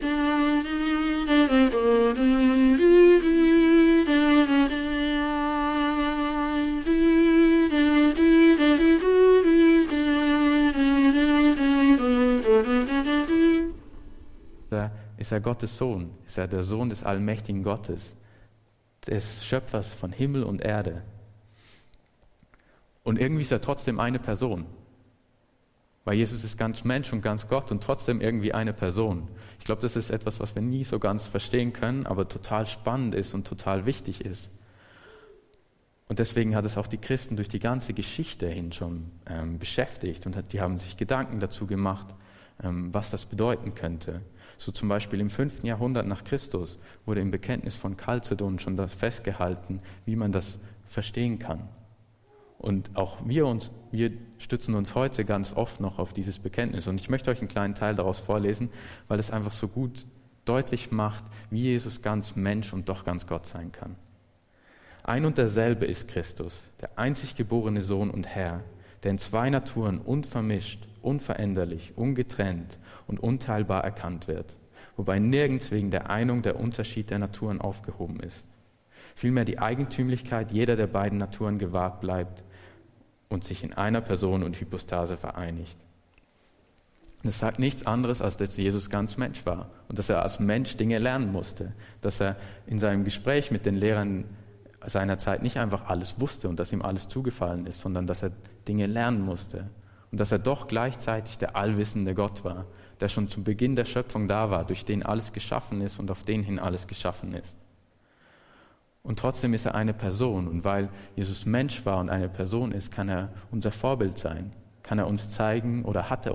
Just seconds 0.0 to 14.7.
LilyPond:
\new Staff \with { instrumentName = "viola" } { \time 4/4 \tempo 4 = 140 d'4. dis'4. d'8 c'8 | ais4 c'4. f'4 e'8~ | e'4. d'4 cis'8 d'4~ | d'1 |
e'2 d'4 e'4 | d'8 e'8 fis'4 e'4 d'4~ | d'4 cis'4 d'4 cis'4 | b4 a8 b8 cis'8 d'8 e'4 | }